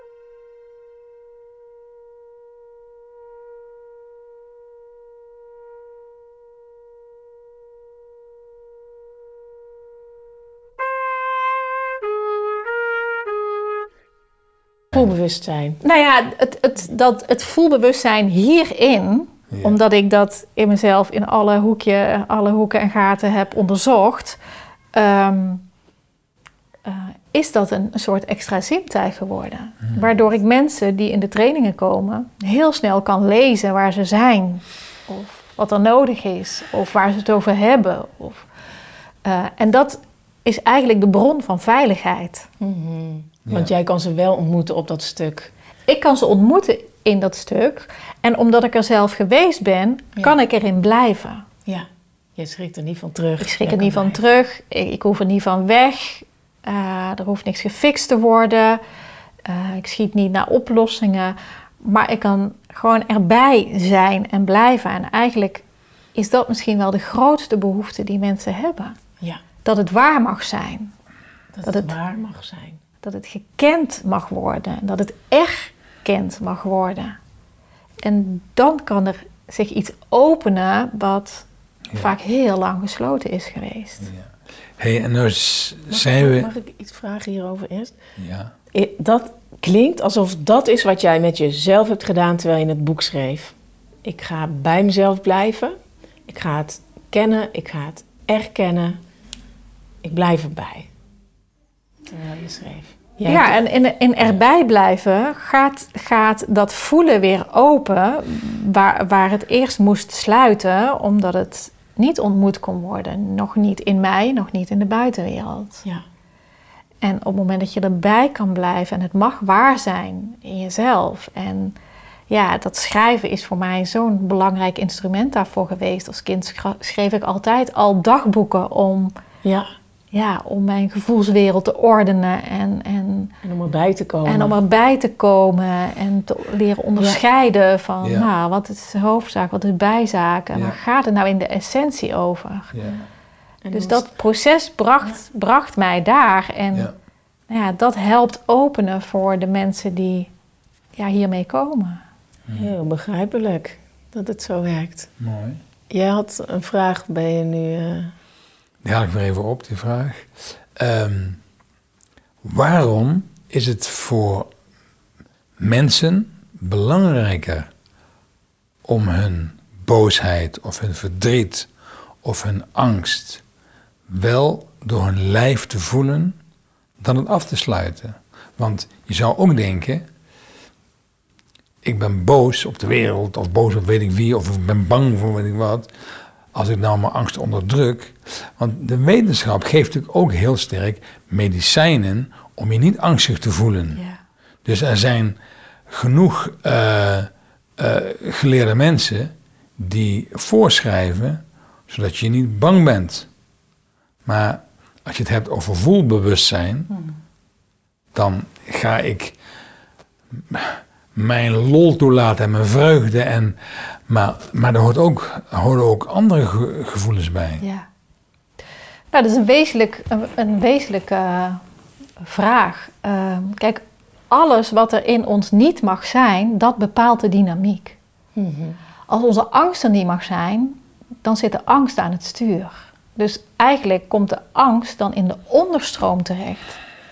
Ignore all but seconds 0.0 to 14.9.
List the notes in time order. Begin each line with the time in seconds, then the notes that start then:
0.00 A#4
10.78 C5
12.02 G#4
12.65 A#4
13.26 G#4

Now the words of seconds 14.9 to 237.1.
Voelbewustzijn. Nou ja, het, het, dat, het voelbewustzijn hierin, Ja. omdat ik dat in mezelf in alle, hoekje, alle hoeken en gaten heb onderzocht, ehm, eh, is dat een, een soort extra zintuig geworden. Waardoor ik mensen die in de trainingen komen heel snel kan lezen waar ze zijn, of wat er nodig is, of waar ze het over hebben. Of, eh, en dat is eigenlijk de bron van veiligheid. Want jij kan ze wel ontmoeten op dat stuk. Ik kan ze ontmoeten in dat stuk. En omdat ik er zelf geweest ben, kan ik erin blijven. Ja. Je schrikt er niet van terug. Ik schrik er niet van terug. Ik, ik hoef er niet van weg. Eh, er hoeft niks gefixt te worden. Eh, ik schiet niet naar oplossingen. Maar ik kan gewoon erbij zijn en blijven. En eigenlijk is dat misschien wel de grootste behoefte die mensen hebben. Ja, Dat het waar mag zijn. dat, Dat het, het- waar mag zijn. Dat het gekend mag worden. Dat het erkend mag worden. En dan kan er zich iets openen wat Ja. vaak heel lang gesloten is geweest. hey, en nou Mag, zijn we... mag ik iets vragen hierover eerst? Ja. Dat klinkt alsof dat is wat jij met jezelf hebt gedaan terwijl je het boek schreef. Ik ga bij mezelf blijven. Ik ga het kennen. Ik ga het erkennen. Ik blijf erbij. Terwijl je schreef. Jij ja, en in, erbij blijven gaat, gaat dat voelen weer open, waar, waar het eerst moest sluiten, omdat het niet ontmoet kon worden. Nog niet in mij, nog niet in de buitenwereld. ja. En op het moment dat je erbij kan blijven en het mag waar zijn in jezelf. En ja, dat schrijven is voor mij zo'n belangrijk instrument daarvoor geweest. Als kind schreef ik altijd al dagboeken om, ja. Ja, om mijn gevoelswereld te ordenen en, en, En om erbij te komen. en om erbij te komen en te leren onderscheiden van Ja. nou, wat is hoofdzaak, wat is bijzaak en Ja. waar gaat het nou in de essentie over. Dus dat proces bracht, bracht mij daar en Ja. ja, dat helpt openen voor de mensen die ja, hiermee komen. Heel begrijpelijk dat het zo werkt. Mooi. Jij had een vraag, ben je nu... eh, Die haal ik weer even op, die vraag. Ehm, waarom is het voor mensen belangrijker om hun boosheid of hun verdriet of hun angst wel door hun lijf te voelen dan het af te sluiten? Want je zou ook denken, ik ben boos op de wereld of boos op weet ik wie of ik ben bang voor weet ik wat. Als ik nou mijn angst onderdruk. Want de wetenschap geeft natuurlijk ook heel sterk medicijnen om je niet angstig te voelen. Ja. Dus er zijn genoeg eh, eh, geleerde mensen die voorschrijven zodat je niet bang bent. Maar als je het hebt over voelbewustzijn, dan ga ik mijn lol toelaten en mijn vreugde. En, maar, maar er hoort ook, horen ook andere ge- gevoelens bij. Ja. Nou, dat is een wezenlijk, een, een wezenlijke eh, vraag. Ehm, kijk, alles wat er in ons niet mag zijn, dat bepaalt de dynamiek. Als onze angst er niet mag zijn, dan zit de angst aan het stuur. Dus eigenlijk komt de angst dan in de onderstroom terecht.